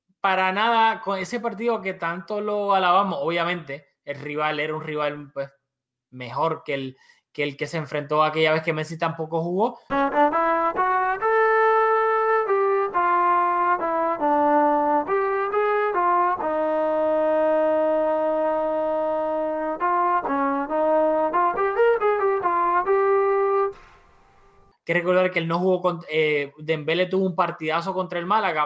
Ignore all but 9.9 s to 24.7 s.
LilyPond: \new Staff \with { instrumentName = "trombone" } { \time 4/4 \tempo 4 = 139 cis'8 d'8 e'4 fis'4 a'4~ | a'2 g'4 f'4~ | f'4 e'4 d'2 | g'4 gis'4 f'4 dis'4~ |
dis'1~ | dis'2. f'4 | cis'4 dis'4. f'8 g'8 ais'8 | gis'8 g'8 f'4 g'2 | }